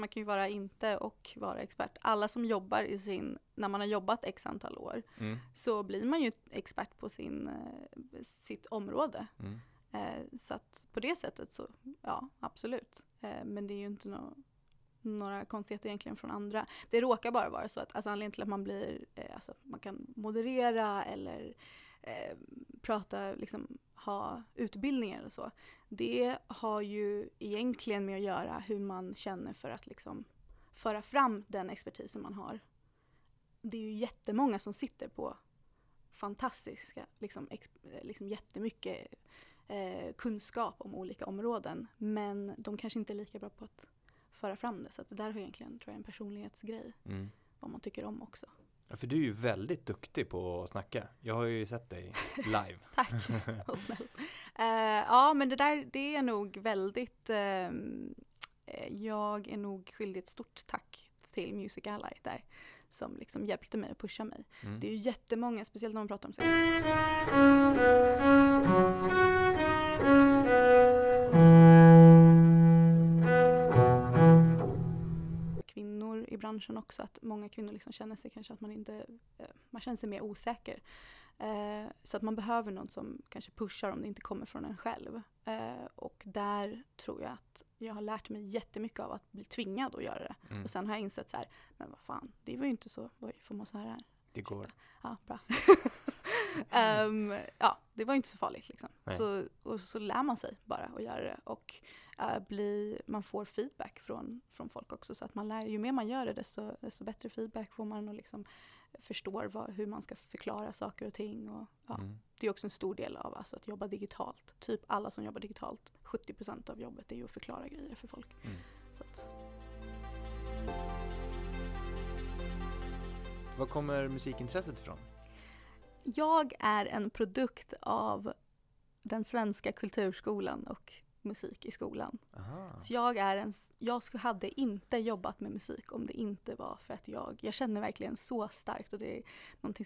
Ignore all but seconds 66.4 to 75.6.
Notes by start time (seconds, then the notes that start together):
66.40 E4
66.82 D#4
67.30 C#4
67.76 B3
68.19 C#4
68.65 F#3
69.09 F#4
69.55 D#4
70.02 C#4
70.44 B3
71.33 E3
73.24 B3
73.74 B2
74.15 E3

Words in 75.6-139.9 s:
här, kvinnor i branschen också, att många kvinnor liksom känner sig kanske att man inte, eh, man känner sig mer osäker. Eh, så att man behöver någon som kanske pushar om det inte kommer från en själv. Eh, och där tror jag att jag har lärt mig jättemycket av att bli tvingad att göra det. Mm. Och sen har jag insett så här, men vad fan, det var ju inte så, oj, får man så här? Det går. Ja, bra. Ehm, ja, det var inte så farligt liksom. Nej. Så, och så lär man sig bara att göra det och eh, bli, man får feedback från, från folk också. Så att man lär, ju mer man gör det desto, desto bättre feedback får man och liksom förstår vad, hur man ska förklara saker och ting. Och, ja. Mm. Det är också en stor del av alltså, att jobba digitalt. Typ alla som jobbar digitalt, 70% av jobbet är ju att förklara grejer för folk. Mm. Var kommer musikintresset ifrån? Jag är en produkt av den svenska kulturskolan och musik i skolan. Aha. Så jag, är en, jag hade inte jobbat med musik om det inte var för att jag, jag känner verkligen så starkt och det är någonting